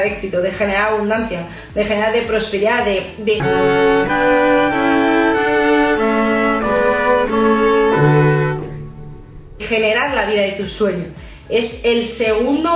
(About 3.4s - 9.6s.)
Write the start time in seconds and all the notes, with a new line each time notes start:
3.40 F#3 C#4 A4 F#5
4.06 B3 D4 B4 G5
4.69 C#4 E4 A4
5.33 D4 F#5
5.96 A3 C#4 E5
6.61 G#3 B3 B4 D5
7.27 A3 C#4 A4 C#5
7.91 D3 F#4 B4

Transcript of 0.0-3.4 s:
éxito, de generar abundancia, de generar de prosperidad, de,